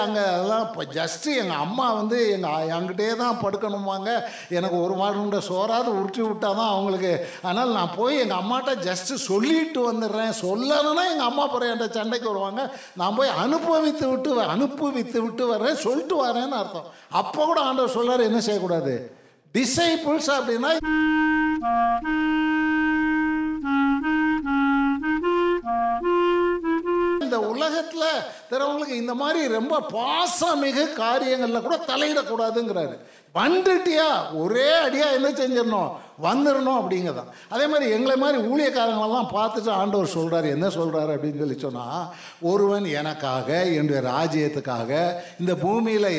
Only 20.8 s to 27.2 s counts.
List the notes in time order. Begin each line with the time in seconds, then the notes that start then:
20.82 D#4
21.61 A#3
22.01 D#4
23.61 C#4
24.00 D#4
24.41 C#4
24.99 D#4
25.20 F4
25.62 A#3
26.01 F4
26.60 E4
26.82 F4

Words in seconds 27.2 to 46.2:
இந்த உலகத்தில் தெரியவங்களுக்கு இந்த மாதிரி ரொம்ப பாசமிகு காரியங்களில் கூட தலையிடக்கூடாதுங்கிறாரு. வந்துட்டியா? ஒரே அடியாக என்ன செஞ்சிடணும்? வந்துடணும் அப்படிங்கிறதான். அதே மாதிரி எங்களை மாதிரி ஊழியக்காரங்களெல்லாம் பார்த்துட்டு ஆண்டவர் சொல்கிறார் என்ன சொல்கிறாரு அப்படின்னு சொல்லி சொன்னால் ஒருவன் எனக்காக என்னுடைய ராஜ்யத்துக்காக இந்த பூமியில்